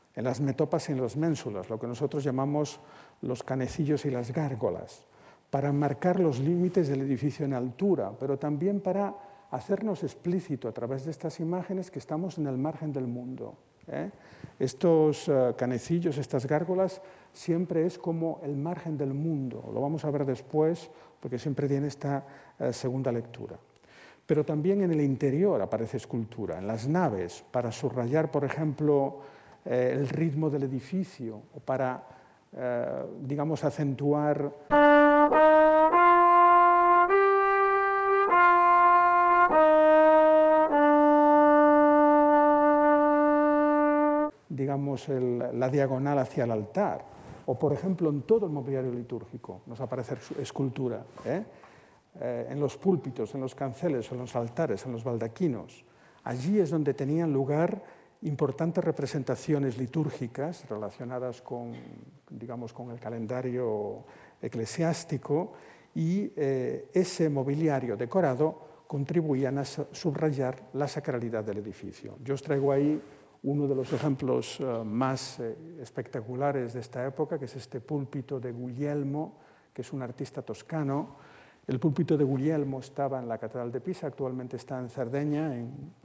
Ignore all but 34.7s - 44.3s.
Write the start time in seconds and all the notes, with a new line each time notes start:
34.70 D4
35.33 D#4
35.92 F4
37.08 G4
38.30 F4
39.51 D#4
40.70 D4